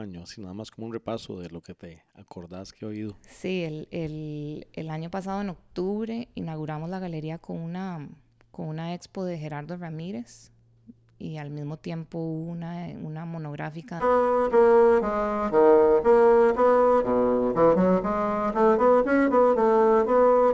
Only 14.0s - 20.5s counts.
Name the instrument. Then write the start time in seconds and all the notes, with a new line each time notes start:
bassoon
14.00 B3
14.51 A#3
15.01 G#3
15.51 D#3
16.03 A#3
16.55 B3
17.03 B2
17.54 E3
17.75 F#3
18.02 G#3
18.54 A3
18.77 B3
19.05 C#4
19.30 B3
19.55 A3
20.05 B3